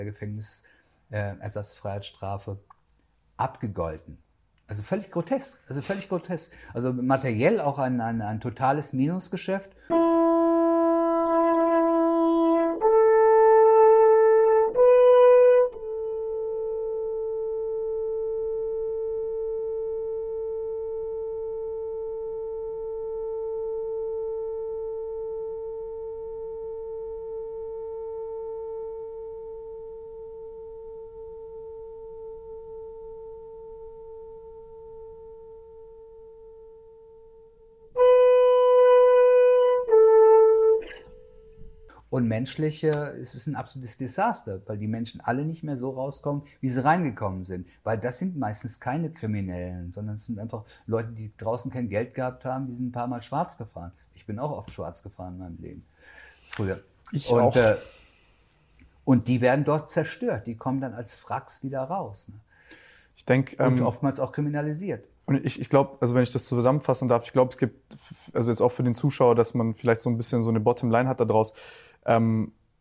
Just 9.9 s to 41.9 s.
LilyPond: \new Staff \with { instrumentName = "horn" } { \time 4/4 \tempo 4 = 62 e'2. a'4~ | a'4 b'4 a'2~ | a'1~ | a'1~ |
a'1~ | a'1~ | a'1~ | a'4 b'2 a'4 | }